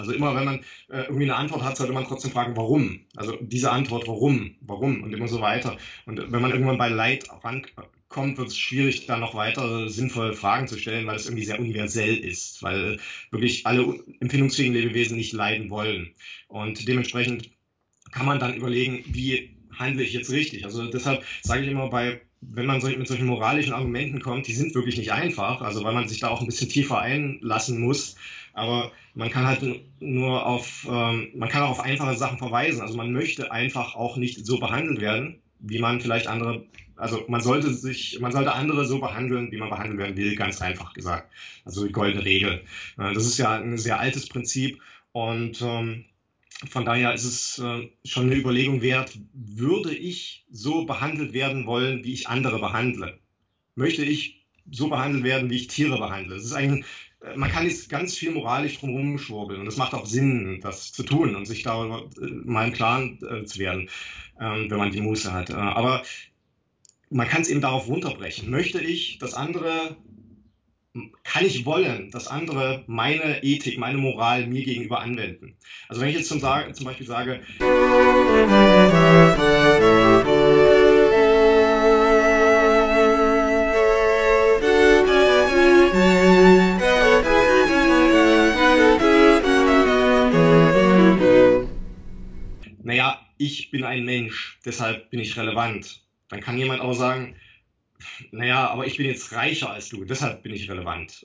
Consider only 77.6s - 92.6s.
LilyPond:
<<
  \new Staff \with { instrumentName = "violin" } { \time 4/4 \tempo 4 = 137 b'2 d''4 e''4 | fis''4 e''4 d''2 | e''1~ | e''1 |
fis''4 gis''2 a''4~ | a''4 fis''4 gis''2 | fis''2 e''4 fis''8 e''8 | dis''4 cis''2 b'4 | }
  \new Staff \with { instrumentName = "violin" } { \time 4/4 fis'2 b'4 cis''4 | d''4 cis''4 a'2~ | a'1~ | a'2 cis''2 |
a'4 d''4 cis''2~ | cis''4 dis''8 cis''8 b'4 cis''4~ | cis''4 b'8 a'8 gis'4 fis'4~ | fis'4 gis'4 fis'8 e'8 dis'4 | }
  \new Staff \with { instrumentName = "viola" } { \time 4/4 d'2. g'4 | a'4. g'8 fis'2 | cis'1~ | cis'2 a'2 |
fis'2 f'4 fis'4~ | fis'4 b'8 a'8 gis'8 fis'8 e'4~ | e'4 dis'4 e'4 cis'4 | b2 ais4 fis4 | }
  \new Staff \with { instrumentName = "cello" } { \time 4/4 b4. a8 g8 fis8 e4 | d4 a,4 d4 d'4 | a1~ | a1 |
d'4 cis'8 b8 cis'4 fis4~ | fis4 b4 e'8 dis'8 cis'8 b8 | a4 b4 cis'4 ais4 | b4 e4 fis4 b,4 | }
>>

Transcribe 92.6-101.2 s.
naja, ich bin ein Mensch, deshalb bin ich relevant, dann kann jemand auch sagen, naja, aber ich bin jetzt reicher als du, deshalb bin ich relevant.